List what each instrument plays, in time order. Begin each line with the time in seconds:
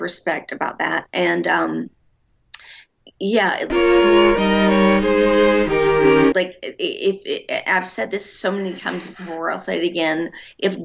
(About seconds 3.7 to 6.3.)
3.70 cello A#3, viola F4, violin A#4 C#5
4.02 cello G#3
4.36 cello G3, viola D#4, violin D#5
4.68 violin C#5
5.00 cello G#3, violin G#4 C5
5.67 cello D#3, violin G4 A#4
6.00 viola C#4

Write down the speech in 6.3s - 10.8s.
like if, if I've said this so many times before, I'll say it again. If